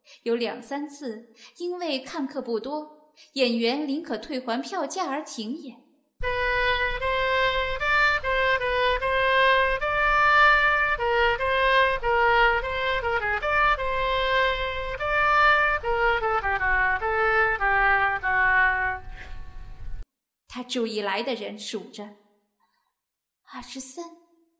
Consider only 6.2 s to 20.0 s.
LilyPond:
\new Staff \with { instrumentName = "oboe" } { \time 4/4 \tempo 4 = 150 b'2 c''2 | d''4 c''4 b'4 c''4~ | c''4 d''2. | ais'4 c''4. ais'4. |
c''4 ais'8 gis'8 d''4 c''4~ | c''2 d''2 | ais'4 a'8 g'8 fis'4 a'4~ | a'8 g'4. fis'2 | }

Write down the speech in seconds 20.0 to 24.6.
他注意来的人数着：二十三、